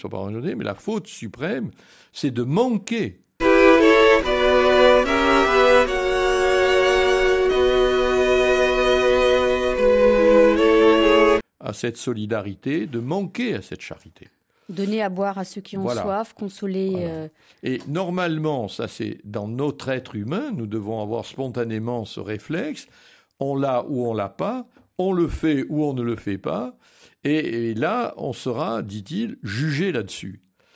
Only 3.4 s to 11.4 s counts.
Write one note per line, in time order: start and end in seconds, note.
3.40 4.22 E4
3.40 4.23 E4
3.40 3.78 G4
3.40 3.81 B4
3.78 4.19 A4
3.78 4.22 C#5
4.23 5.04 B3
4.23 5.05 F#4
4.23 5.05 B4
4.23 5.05 D5
5.04 5.45 C#4
5.04 5.84 G4
5.04 5.46 A#4
5.04 5.87 E5
5.45 5.85 B3
5.45 5.86 B4
5.84 7.50 A#3
5.84 10.16 F#4
5.84 7.50 C#5
5.84 7.49 F#5
7.49 9.77 B3
7.49 10.56 B4
7.49 9.75 D#5
9.77 10.59 G#3
9.77 10.56 B4
10.17 11.40 E4
10.56 11.41 A3
10.56 10.98 A4
10.56 11.38 C#5
11.01 11.41 G#4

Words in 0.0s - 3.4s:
soit pas rajouté, mais la faute suprême, c'est de manquer